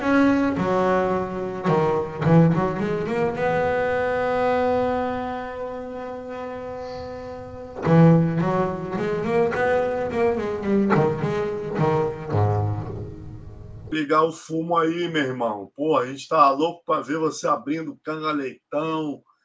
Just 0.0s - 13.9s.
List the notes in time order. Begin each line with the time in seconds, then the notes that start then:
0.00 C#4
0.57 F#3
1.67 D#3
2.25 E3
2.54 F#3
2.79 G#3
3.07 A#3
3.35 B3
7.86 E3
8.41 F#3
8.98 G#3
9.24 A#3
9.54 B3
10.11 A#3
10.37 G#3
10.63 G3
10.95 D#3
11.21 G#3
11.78 D#3
12.31 G#2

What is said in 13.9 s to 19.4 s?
ligar o fumo aí, meu irmão. Pô, a gente tava louco para ver você abrindo canga leitão,